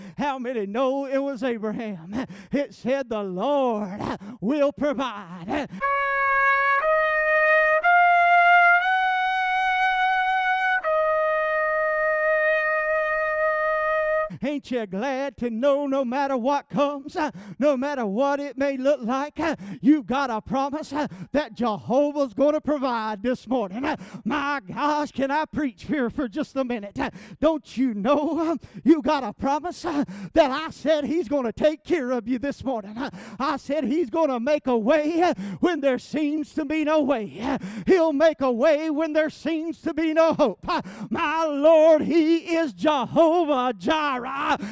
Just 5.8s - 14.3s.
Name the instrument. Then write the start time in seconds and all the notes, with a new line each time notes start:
trumpet
5.80 C#5
6.81 D#5
7.82 F5
8.80 F#5
10.82 D#5